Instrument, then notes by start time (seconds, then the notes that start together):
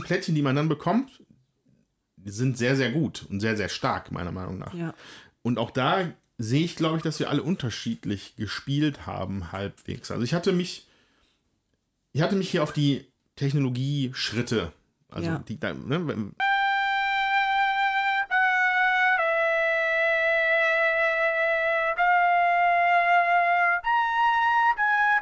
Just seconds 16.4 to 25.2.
trumpet
16.40 G5
18.30 F#5
19.18 E5
21.97 F5
23.83 A#5
24.76 G#5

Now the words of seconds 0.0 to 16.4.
Plättchen, die man dann bekommt, sind sehr, sehr gut und sehr, sehr stark, meiner Meinung nach. Ja. Und auch da sehe ich, glaube ich, dass wir alle unterschiedlich gespielt haben, halbwegs. Also ich hatte mich, ich hatte mich hier auf die Technologie-Schritte, also Ja. die, ne,